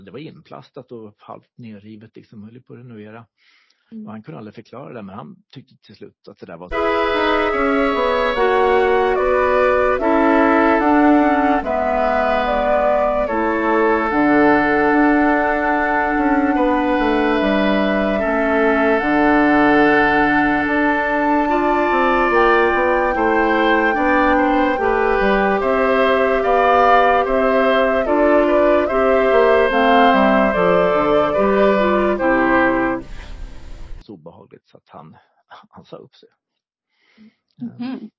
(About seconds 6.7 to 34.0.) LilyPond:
<<
  \new Staff \with { instrumentName = "flute" } { \time 4/4 \tempo 4 = 73 e''2 fis''4 d''4 | e''4 fis''4 e''4 d''4 | cis''4 fis''2.~ | fis''4 e''2 fis''4~ |
fis''4 a''2 g''4~ | g''2. e''4 | f''4 e''4 d''4 e''4 | f''8 e''8 d''2 c''4 | }
  \new Staff \with { instrumentName = "oboe" } { \time 4/4 b'4 cis''2 b'4 | a'2 b'2 | a'1 | b'2 a'2~ |
a'2 d''2 | c''4 d''8 c''8 b'4 c''4 | d''4 c''4 a'8 b'8 c''4~ | c''2 b'4 g'4 | }
  \new Staff \with { instrumentName = "clarinet" } { \time 4/4 gis'2 fis'2 | e'4 d'8 cis'8 b2 | e'4 d'2.~ | d'2 cis'4 d'4~ |
d'2 f'2 | e'4 d'4 g'2~ | g'2 f'4 g'4 | c'4 a'4 g'8 f'8 e'4 | }
  \new Staff \with { instrumentName = "bassoon" } { \time 4/4 e'8 dis'8 cis'8 b8 ais4 b4 | cis'4 d'4 gis2 | a4 d4 d'4. cis'8 | b8 a8 g4 a4 d4~ |
d4 d'4. c'8 ais8 b8 | a4 b4 a8 g8 c'4 | b4 c'4 d'4 c'8 ais8 | a8 g8 f8 d8 g4 c4 | }
>>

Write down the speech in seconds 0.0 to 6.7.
Det var inplastat och halvt nerrivet liksom, höll på att renovera. Mm. Och han kunde aldrig förklara det, men han tyckte till slut att det där var